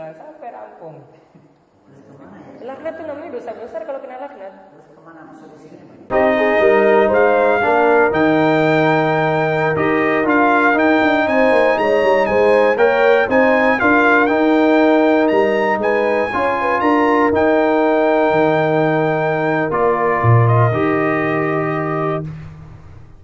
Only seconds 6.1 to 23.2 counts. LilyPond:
<<
  \new Staff \with { instrumentName = "trumpet" } { \time 4/4 \tempo 4 = 119 dis''2 f''2 | g''2.~ g''16 dis''8.~ | dis''16 f''4 g''4 gis''4 ais''8.~ | ais''16 gis''4 g''4 gis''4 f''8.~ |
f''16 g''2 ais''4 gis''8.~ | gis''4~ gis''16 ais''4 g''4.~ g''16~ | g''2. d''4~ | d''8 dis''2.~ dis''8 | }
  \new Staff \with { instrumentName = "horn" } { \time 4/4 g'8 gis'8 ais'4 c''4 ais'4~ | ais'1~ | ais'2~ ais'16 c''4 cis''8.~ | cis''16 c''4 cis''4 c''4 ais'8.~ |
ais'2.~ ais'16 b'8.~ | b'16 cis''8 b'8 ais'2~ ais'8.~ | ais'1~ | ais'1 | }
  \new Staff \with { instrumentName = "trombone" } { \time 4/4 dis'2. d'4 | dis'2.~ dis'16 g'8.~ | g'16 f'4 dis'2~ dis'8.~ | dis'4~ dis'16 ais'4 dis'4 f'8.~ |
f'16 dis'2.~ dis'8.~ | dis'16 f'2 dis'4.~ dis'16~ | dis'2. f'4~ | f'4 g'2. | }
  \new Staff \with { instrumentName = "tuba" } { \time 4/4 c'4 g4 gis4 ais4 | dis2.~ dis16 dis'8.~ | dis'16 d'4 dis'8 d'8 c'8 ais8 gis8 g16~ | g16 gis4 ais4 c'4 d'8.~ |
d'16 dis'2 g4 gis8.~ | gis16 cis'4 d'4 dis'4.~ dis'16~ | dis'16 dis2~ dis8. ais4 | ais,4 dis2. | }
>>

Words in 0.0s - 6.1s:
lagi sampai rampung. Terus ke mana ya? Laknat itu namanya dosa besar kalau kena laknat. Terus ke mana solusinya pak?